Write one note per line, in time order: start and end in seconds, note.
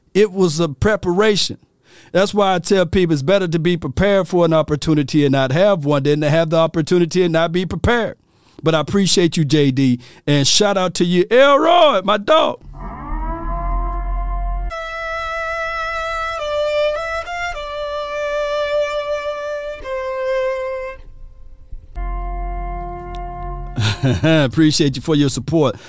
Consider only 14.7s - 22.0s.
14.70 16.39 E5
16.39 16.95 D5
16.95 17.24 E5
17.26 17.54 F5
17.54 19.80 D5
19.83 20.96 C5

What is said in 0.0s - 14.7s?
It was a preparation. That's why I tell people it's better to be prepared for an opportunity and not have one than to have the opportunity and not be prepared. But I appreciate you, JD, and shout out to you, Elroy, my dog.